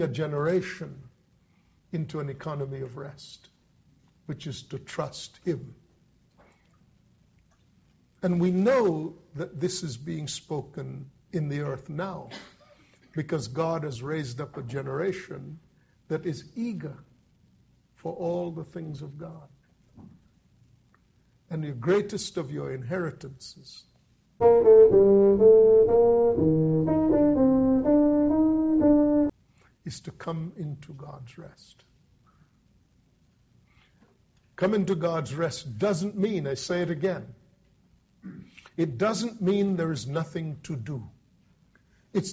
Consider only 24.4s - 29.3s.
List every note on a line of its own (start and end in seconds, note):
24.40 24.63 A#3
24.63 24.88 A3
24.91 25.38 G3
25.38 25.87 A3
25.87 26.36 A#3
26.37 26.85 D#3
26.86 27.11 D#4
27.11 27.35 D4
27.35 27.83 C4
27.84 28.29 D4
28.29 28.78 D#4
28.80 29.29 D4